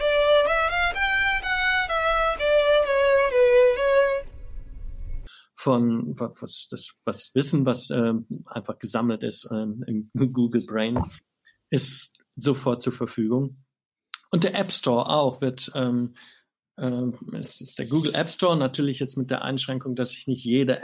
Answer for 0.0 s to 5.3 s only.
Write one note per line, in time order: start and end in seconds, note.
0.00 0.46 D5
0.46 0.69 E5
0.69 0.93 F5
0.94 1.41 G5
1.42 1.88 F#5
1.88 2.36 E5
2.39 2.85 D5
2.85 3.30 C#5
3.30 3.76 B4
3.76 4.23 C#5